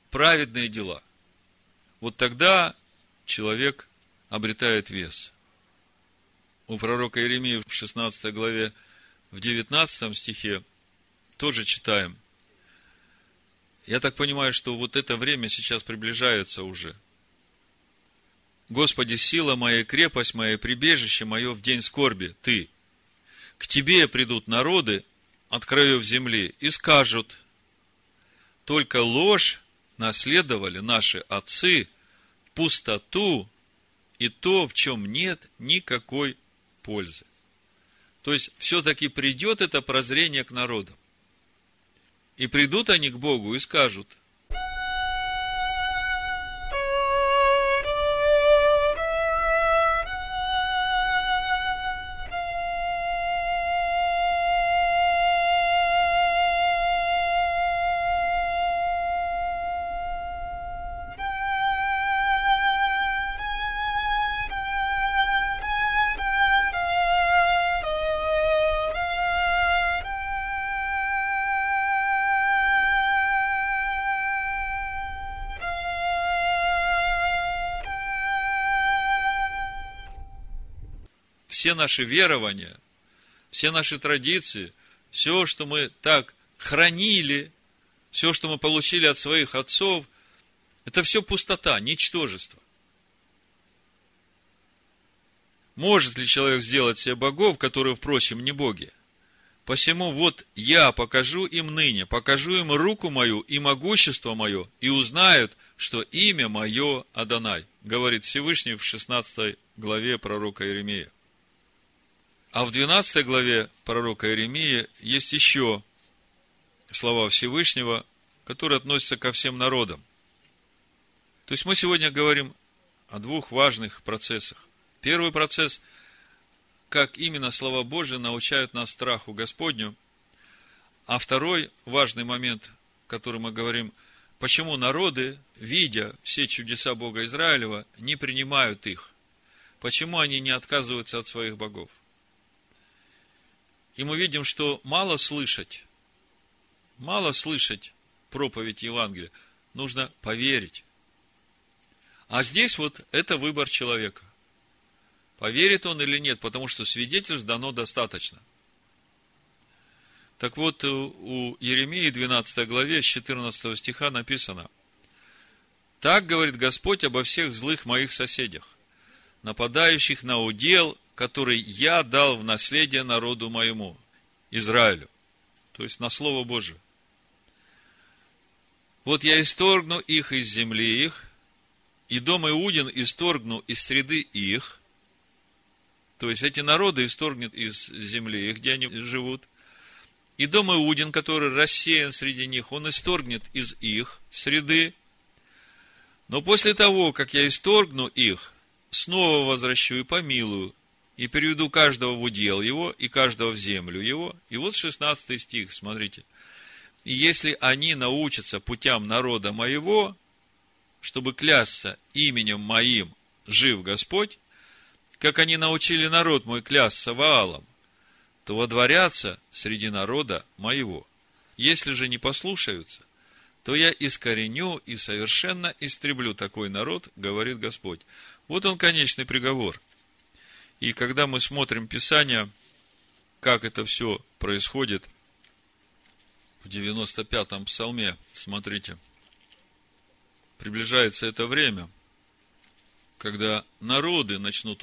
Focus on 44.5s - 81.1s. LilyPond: \new Staff \with { instrumentName = "violin" } { \time 4/4 \tempo 4 = 54 fis''2 cis''4 d''4 | e''4 fis''2 f''4~ | f''1~ | f''2. g''4~ |
g''4 gis''4 g''4 gis''8 g''8 | f''4 dis''4 f''4 g''4~ | g''1 | f''2 g''2 | }